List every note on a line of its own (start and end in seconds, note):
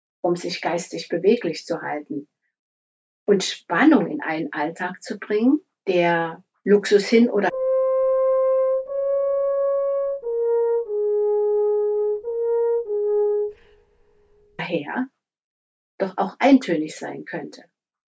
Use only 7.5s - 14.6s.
7.50 8.85 C5
8.86 10.21 C#5
10.22 10.86 A#4
10.86 12.20 G#4
12.23 12.85 A#4
12.85 13.52 G#4